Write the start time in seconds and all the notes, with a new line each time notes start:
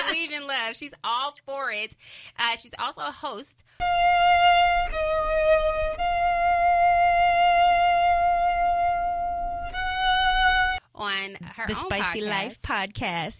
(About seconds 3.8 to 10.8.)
3.80 F5
4.92 D#5
5.97 F5
9.72 F#5